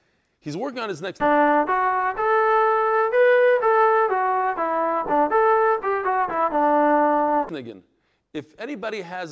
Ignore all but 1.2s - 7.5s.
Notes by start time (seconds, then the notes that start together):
1.20 D4
1.67 F#4
2.17 A4
3.12 B4
3.61 A4
4.09 F#4
4.57 E4
5.08 D4
5.30 A4
5.82 G4
6.04 F#4
6.29 E4
6.51 D4